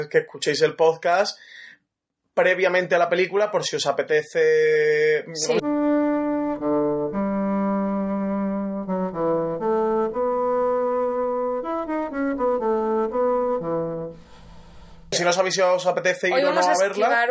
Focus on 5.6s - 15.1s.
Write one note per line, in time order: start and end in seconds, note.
5.60 6.59 D4
6.59 7.09 D3
7.12 8.86 G3
8.86 9.11 F#3
9.12 9.58 E3
9.58 10.08 A3
10.12 11.62 B3
11.62 11.86 E4
11.86 12.10 D#4
12.10 12.35 C#4
12.37 12.59 B3
12.59 13.09 A3
13.10 13.60 B3
13.60 14.10 E3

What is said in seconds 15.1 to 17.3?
si no sabéis si os apetece ir Hoy o no vamos a a verla. esquivar